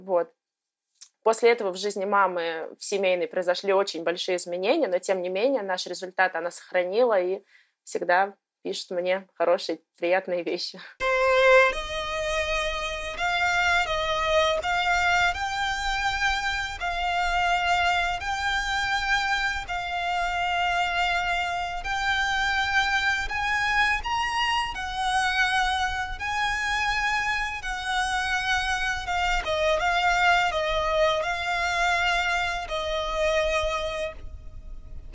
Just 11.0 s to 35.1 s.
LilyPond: \new Staff \with { instrumentName = "violin" } { \time 4/4 \tempo 4 = 83 c''4 dis''2 f''4 | dis''4 f''4 g''2 | f''2 g''2 | f''2. g''4~ |
g''4 gis''4 ais''4 fis''4~ | fis''4 gis''2 fis''4~ | fis''4 f''8 dis''8 f''4 dis''4 | f''2 dis''2 | }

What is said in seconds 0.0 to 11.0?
Вот. После этого в жизни мамы в семейной произошли очень большие изменения, но тем не менее наш результат она сохранила и всегда пишет мне хорошие, приятные вещи.